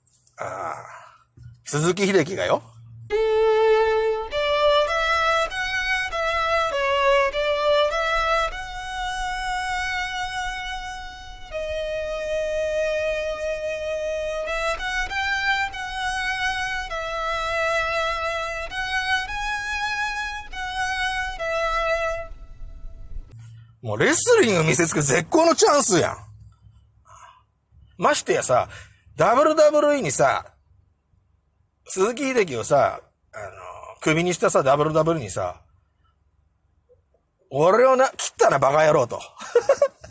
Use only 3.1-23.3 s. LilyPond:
\new Staff \with { instrumentName = "violin" } { \time 4/4 \tempo 4 = 100 a'2 d''4 e''4 | fis''4 e''4 cis''4 d''4 | e''4 fis''2.~ | fis''2 dis''2~ |
dis''2. e''8 fis''8 | g''4 fis''2 e''4~ | e''2 fis''4 gis''4~ | gis''4 fis''4. e''4. | }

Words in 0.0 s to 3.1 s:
ああ鈴木秀樹がよ。